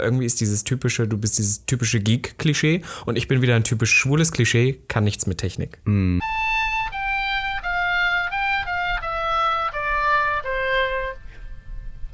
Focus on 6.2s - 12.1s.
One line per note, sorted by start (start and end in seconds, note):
6.20 6.90 A5
6.91 7.61 G5
7.62 8.31 F5
8.31 8.65 G5
8.65 9.00 F5
9.01 9.71 E5
9.73 10.42 D5
10.43 11.13 C5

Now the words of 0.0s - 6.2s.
irgendwie ist dieses typische, du bist dieses typische Geek-Klischee und ich bin wieder ein typisch schwules Klischee, kann nichts mit Technik.